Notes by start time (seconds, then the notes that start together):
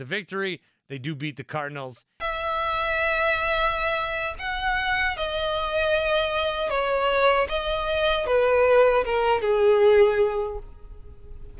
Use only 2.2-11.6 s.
2.20 E5
4.38 F#5
5.16 D#5
6.69 C#5
7.48 D#5
8.26 B4
9.04 A#4
9.41 G#4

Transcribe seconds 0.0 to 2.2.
victory. They do beat the Cardinals.